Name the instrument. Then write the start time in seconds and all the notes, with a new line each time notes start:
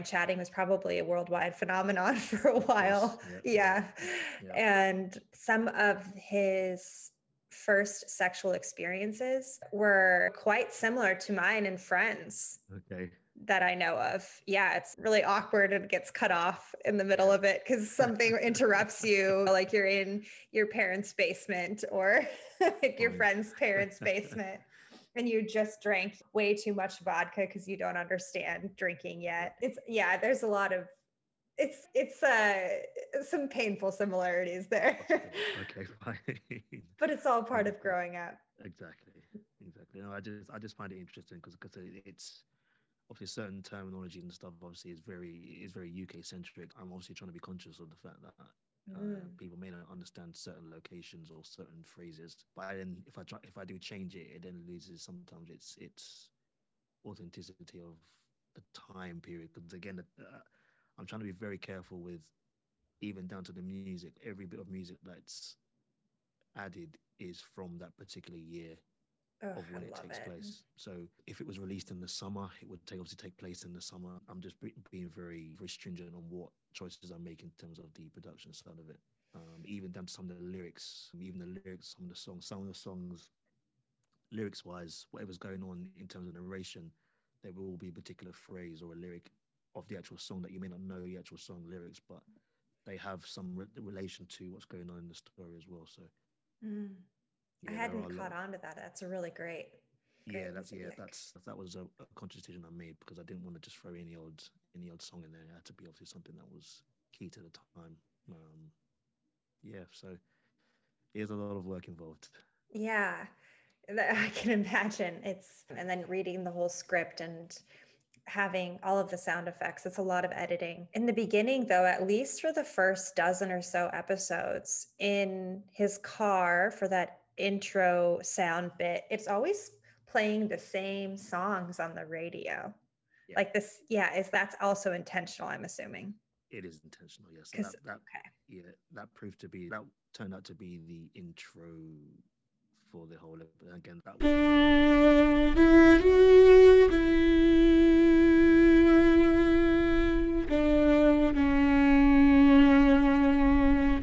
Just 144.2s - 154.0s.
viola
144.22 D4
145.56 E4
145.99 F#4
146.89 E4
150.48 D4
151.34 C#4